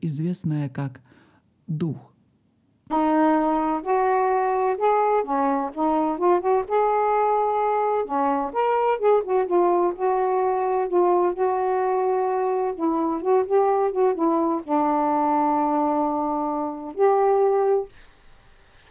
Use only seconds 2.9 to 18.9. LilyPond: \new Staff \with { instrumentName = "saxophone" } { \time 4/4 \tempo 4 = 128 dis'2 fis'2 | gis'4 cis'4 dis'4 f'8 fis'8 | gis'2. cis'4 | ais'4 gis'8 fis'8 f'4 fis'4~ |
fis'4 f'4 fis'2~ | fis'4 e'4 fis'8 g'4 fis'8 | e'4 d'2.~ | d'2 g'2 | }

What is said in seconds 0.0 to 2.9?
известное как дух.